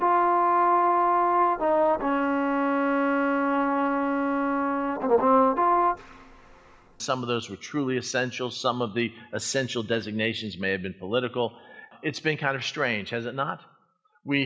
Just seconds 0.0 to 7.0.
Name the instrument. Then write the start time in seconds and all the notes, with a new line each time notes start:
trombone
0.00 F4
1.59 D#4
2.01 C#4
5.02 C4
5.08 A#3
5.19 C4
5.56 F4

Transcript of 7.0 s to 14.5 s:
some of those were truly essential, some of the essential designations may have been political. It's been kind of strange, has it not? We